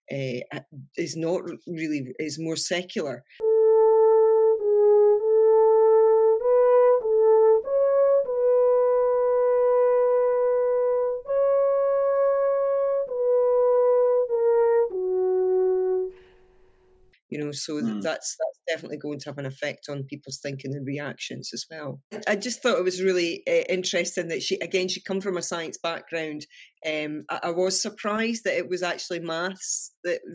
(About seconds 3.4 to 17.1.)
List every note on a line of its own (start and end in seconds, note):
3.40 4.58 A4
4.58 5.19 G#4
5.19 6.40 A4
6.40 7.00 B4
7.01 7.61 A4
7.64 8.24 C#5
8.25 11.25 B4
11.25 13.07 C#5
13.07 14.28 B4
14.29 14.89 A#4
14.90 16.11 F#4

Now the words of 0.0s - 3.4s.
uh, is not really is more secular